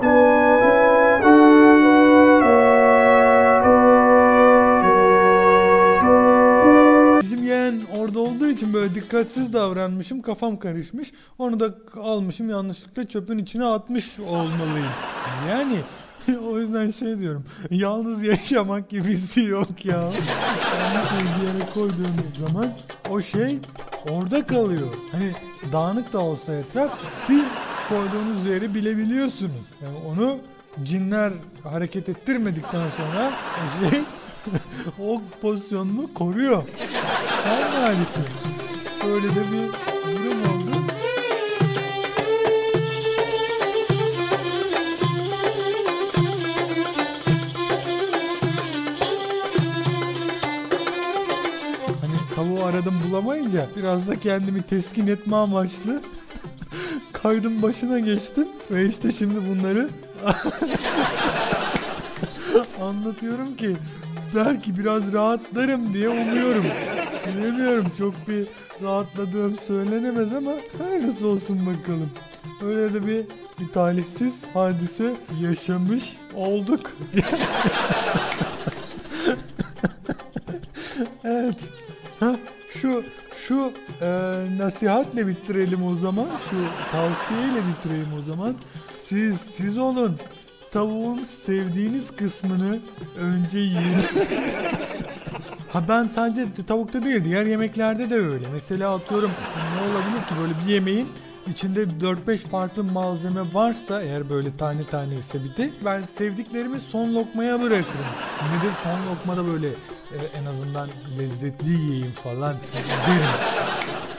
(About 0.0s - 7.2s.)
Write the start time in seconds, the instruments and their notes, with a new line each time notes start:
0.00 tuba B3, trombone D4, horn B4, trumpet G#5
0.59 tuba C#4, trombone E4
1.21 tuba D4, trombone F#4, horn A4, trumpet F#5
1.82 horn B4
2.40 tuba A#3, horn C#5, trumpet E5
3.61 tuba B3, horn B4, trumpet D5
4.81 tuba F#3, horn A#4, trumpet C#5
6.00 tuba B3, horn B4, trumpet D5
6.61 tuba D4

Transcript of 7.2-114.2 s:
bizim yeğen orada olduğu için böyle dikkatsiz davranmışım. Kafam karışmış. Onu da almışım yanlışlıkla çöpün içine atmış olmalıyım. Yani o yüzden şey diyorum. Yalnız yaşamak gibisi yok ya. Yanlış şeyi bir yere koyduğunuz zaman o şey orada kalıyor. Hani dağınık da olsa etraf siz koyduğunuz yeri bilebiliyorsunuz. Yani onu cinler hareket ettirmedikten sonra şey o pozisyonunu koruyor. Her maalesef. Öyle de bir durum oldu. Hani tavuğu aradım bulamayınca biraz da kendimi teskin etme amaçlı kaydın başına geçtim ve işte şimdi bunları anlatıyorum ki belki biraz rahatlarım diye umuyorum. Bilemiyorum çok bir rahatladığım söylenemez ama hayırlısı olsun bakalım. Öyle de bir bir talihsiz hadise yaşamış olduk. evet. Ha, şu şu e, nasihatle bitirelim o zaman. Şu tavsiyeyle bitireyim o zaman. Siz siz olun. Tavuğun sevdiğiniz kısmını önce yiyin. ha ben sadece tavukta değil diğer yemeklerde de öyle. Mesela atıyorum ne olabilir ki böyle bir yemeğin içinde 4-5 farklı malzeme varsa eğer böyle tane tane ise bir de ben sevdiklerimi son lokmaya bırakırım. Nedir son lokmada böyle e, en azından lezzetli yiyeyim falan derim.